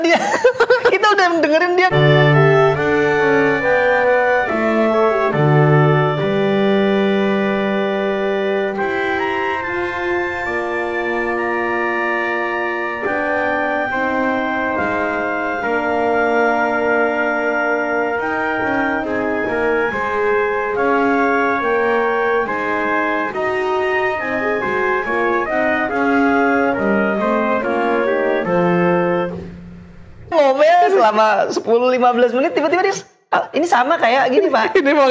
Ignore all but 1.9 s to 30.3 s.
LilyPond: <<
  \new Staff \with { instrumentName = "clarinet" } { \time 4/4 \tempo 4 = 70 d''8 e''8 fis''4 g''8 fis''8 e''4 | d''1 | g''8 ais''8 a''2 ais''4~ | ais''4 g''2 f''4~ |
f''2. g''4 | gis''2 f''4 g''4 | gis''4 ais''4 gis''4. fis''8 | f''4 dis''4 cis''4 c''4 | }
  \new Staff \with { instrumentName = "trumpet" } { \time 4/4 a'4 d''2~ d''8 cis''8 | a'4 b'2. | c''2 d''2~ | d''2 c''2 |
ais'1 | gis'8 ais'8 c''4 cis''2 | c''4 dis''4. c''8 cis''8 dis''8 | gis'4 ais'8 c''8 f'8 g'8 a'4 | }
  \new Staff \with { instrumentName = "horn" } { \time 4/4 fis'8 g'8 a'4 b'4 e'8 a'16 g'16 | fis'4 g'2.~ | g'4 f'2.~ | f'4 d'4 dis'2 |
d'2. dis'4~ | dis'4 gis'2 ais'4 | dis'4 fis'4 dis'16 gis'16 fis'8 f'8 dis'8 | cis'4. c'8 cis'8 dis'8 f'4 | }
  \new Staff \with { instrumentName = "double bass" } { \time 4/4 d4 d'8 cis'8 b4 a4 | d4 g2. | e'4 f'4 ais2~ | ais4 b4 c'4 gis4 |
ais2. dis'8 cis'8 | c'8 ais8 gis4 cis'4 ais4 | gis4 dis'4 c'8 gis8 ais8 c'8 | cis'4 g8 a8 ais4 f4 | }
>>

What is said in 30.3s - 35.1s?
ngomel selama 10-15 menit, tiba-tiba dia, "Ah, ini sama kayak gini pak. ini mau